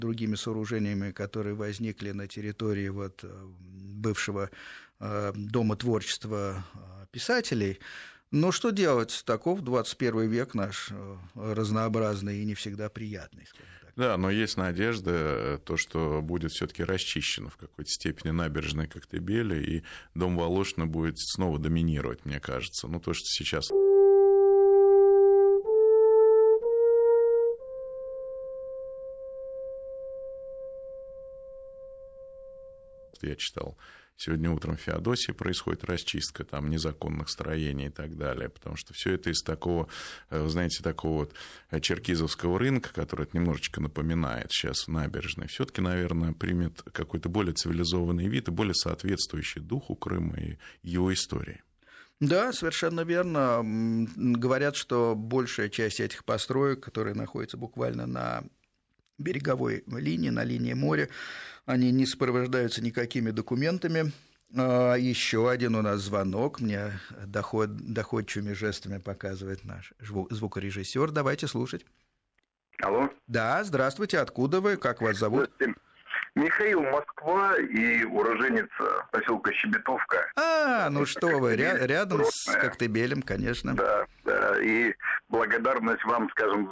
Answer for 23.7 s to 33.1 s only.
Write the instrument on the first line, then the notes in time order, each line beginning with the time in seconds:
horn
23.70 G4
25.64 A4
26.61 A#4
27.58 C5